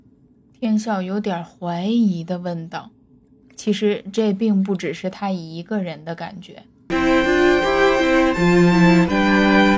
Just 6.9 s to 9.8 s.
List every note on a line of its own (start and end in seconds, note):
6.90 7.24 C4
6.90 7.25 E4
6.90 9.06 C5
6.90 8.33 G5
7.24 7.61 D4
7.24 7.61 F4
7.63 7.99 E4
7.63 7.98 G4
7.98 8.36 C4
7.98 8.34 E4
8.33 9.07 F3
8.33 8.72 F4
8.33 9.05 A5
8.72 9.08 E4
9.06 9.77 G3
9.06 9.77 D4
9.06 9.77 B4
9.06 9.77 G5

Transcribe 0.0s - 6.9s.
天笑有点怀疑的问道。其实这并不只是他一个人的感觉。